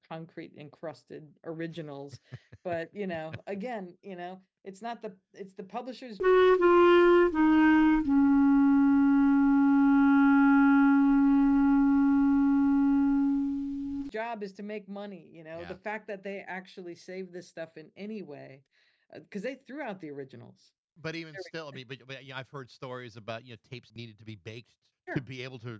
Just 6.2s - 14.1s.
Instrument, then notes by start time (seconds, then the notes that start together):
clarinet
6.20 F#4
6.58 F4
7.30 D#4
8.02 C#4